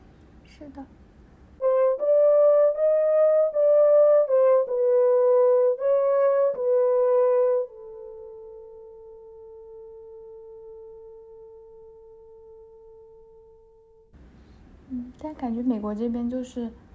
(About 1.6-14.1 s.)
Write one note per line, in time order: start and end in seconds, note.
1.60 1.98 C5
1.99 2.75 D5
2.75 3.51 D#5
3.53 4.28 D5
4.28 4.66 C5
4.67 5.78 B4
5.78 6.54 C#5
6.54 7.68 B4
7.68 14.13 A4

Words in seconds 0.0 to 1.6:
是的。